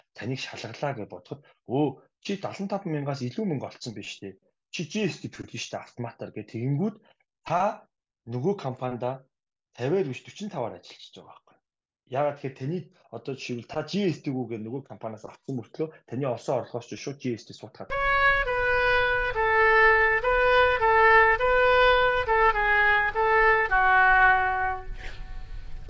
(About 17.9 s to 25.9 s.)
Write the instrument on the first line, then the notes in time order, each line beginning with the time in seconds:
oboe
17.90 C#5
18.46 B4
19.34 A4
20.22 B4
20.79 A4
21.39 B4
22.26 A4
22.53 G#4
23.14 A4
23.69 F#4